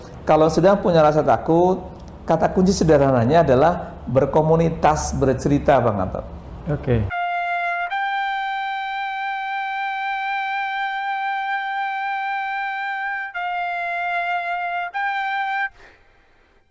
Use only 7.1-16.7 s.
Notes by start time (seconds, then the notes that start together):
7.10 F5
7.89 G5
13.34 F5
14.93 G5